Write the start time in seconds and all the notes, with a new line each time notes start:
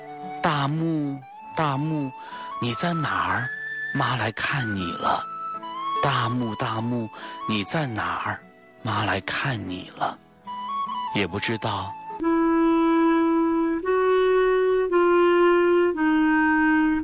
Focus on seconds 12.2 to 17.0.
12.20 E4
13.82 F#4
14.89 F4
15.94 D#4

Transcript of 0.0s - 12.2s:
：“大木，大木，你在哪儿？妈来看你了。大木，大木，你在哪儿？妈来看你了。”也不知道。